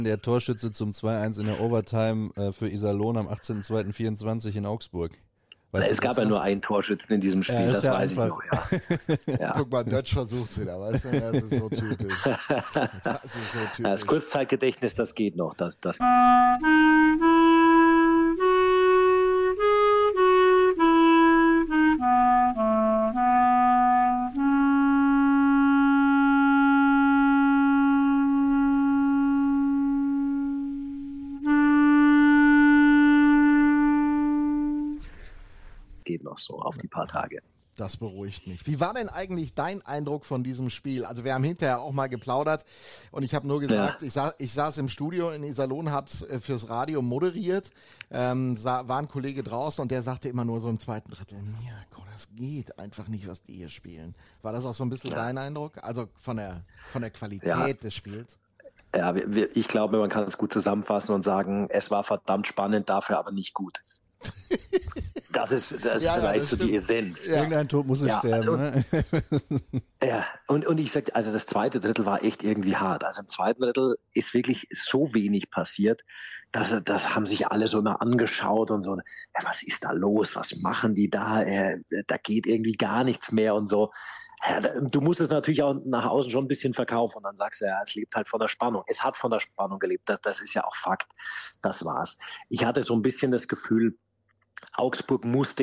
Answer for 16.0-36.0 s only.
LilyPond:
\new Staff \with { instrumentName = "clarinet" } { \time 4/4 \tempo 4 = 101 b4 dis'4 e'2 | fis'2 gis'4 fis'4 | e'4. dis'8 b4 a4 | b2 cis'2~ |
cis'1~ | cis'1~ | cis'2 d'2~ | d'1 | }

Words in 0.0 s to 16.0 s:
der Torschütze zum 2-1 in der Overtime äh, für Iserlohn am 18.02.24 in Augsburg? Weißt du es gab das ja nur einen Torschützen in diesem Spiel, Ja, ist das ja weiß einfach- ich noch, ja. ja. Guck mal, Dutch versucht's wieder, weißt du? Das ist so typisch. Das ist so typisch. Das Kurzzeitgedächtnis, das geht noch, das, das